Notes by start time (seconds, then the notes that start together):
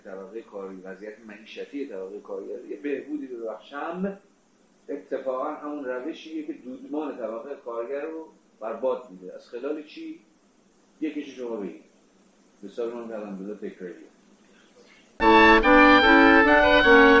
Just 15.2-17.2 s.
15.20 A3 E4 C#5 A5
15.62 B3 D4 D5 G5
16.01 C#4 E4 A4
16.43 D4 F#5
16.62 B4
16.83 A#3 C#4 C#5